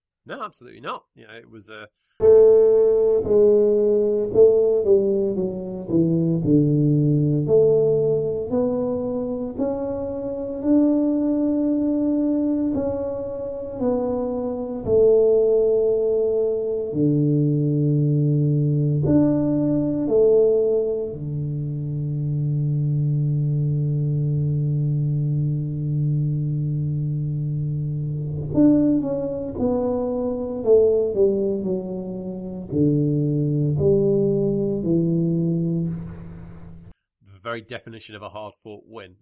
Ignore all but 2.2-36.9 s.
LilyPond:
\new Staff \with { instrumentName = "tuba" } { \time 4/4 \tempo 4 = 57 a4 gis4 a8 g8 fis8 e8 | d4 a4 b4 cis'4 | d'2 cis'4 b4 | a2 d2 |
d'4 a4 d2~ | d1~ | d4 d'8 cis'8 b4 a8 g8 | fis4 d4 g4 e4 | }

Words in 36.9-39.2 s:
the very definition of a hard fought win.